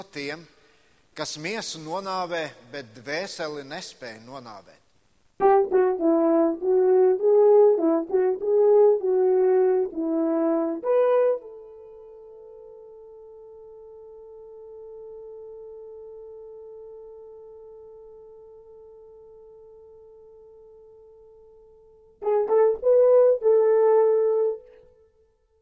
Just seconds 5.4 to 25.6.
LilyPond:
\new Staff \with { instrumentName = "horn" } { \time 4/4 \tempo 4 = 100 g'8 fis'8 e'4 fis'4 gis'4 | e'8 fis'8 gis'4 fis'4. e'8~ | e'4 b'4 a'2~ | a'1~ |
a'1~ | a'1~ | a'1 | gis'8 a'8 b'4 a'2 | }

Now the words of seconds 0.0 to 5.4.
tiem, kas miesu nonāvē, bet dvēseli nespēja nonāvēt.